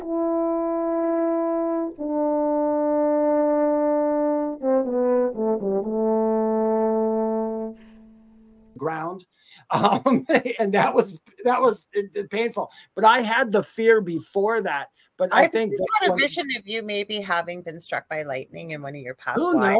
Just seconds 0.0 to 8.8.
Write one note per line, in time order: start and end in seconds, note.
0.00 1.94 E4
1.98 4.61 D4
4.61 4.84 C4
4.84 5.33 B3
5.34 5.59 A3
5.60 5.82 G3
5.82 7.76 A3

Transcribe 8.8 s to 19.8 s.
ground. Um, and that was that was it- it painful. But i had the fear before that but i, I think had a vision of you maybe having been struck by lightning in one of your past who lives.